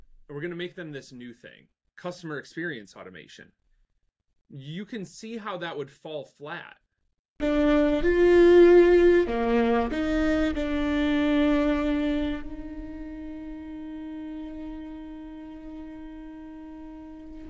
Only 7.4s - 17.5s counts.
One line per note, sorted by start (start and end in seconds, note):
7.40 8.03 D4
8.03 9.27 F4
9.27 9.90 A#3
9.90 10.53 D#4
10.54 12.42 D4
12.42 17.47 D#4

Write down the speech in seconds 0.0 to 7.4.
and we're going to make them this new thing customer experience automation. You can see how that would fall flat.